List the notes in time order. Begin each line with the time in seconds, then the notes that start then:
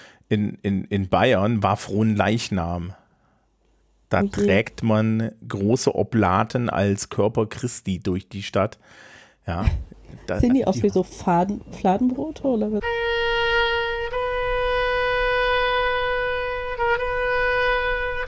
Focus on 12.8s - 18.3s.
12.82 A#4
14.11 B4
16.78 A#4
16.98 B4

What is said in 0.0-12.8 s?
in, in, in Bayern, war Frohen Leichnam. Da Oh je. trägt man große Oblaten als Körper Christi durch die Stadt. Ja. Da, Sehen die aus wie so Faden, Fladenbrote oder was?